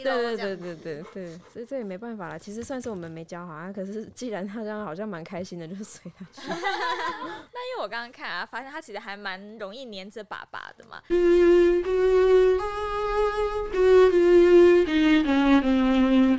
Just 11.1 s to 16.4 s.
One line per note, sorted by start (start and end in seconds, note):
11.10 11.83 F4
11.84 12.59 F#4
12.59 13.71 G#4
13.73 14.10 F#4
14.10 14.85 F4
14.86 15.24 D#4
15.24 15.61 C#4
15.61 16.36 C4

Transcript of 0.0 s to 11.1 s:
对对对对对对，所以这也没办法了。其实算是我们没教好啊，可是既然他这样好像蛮开心的，就随他去。那因为我刚刚看啊，发现他其实还蛮容易黏着爸爸的嘛。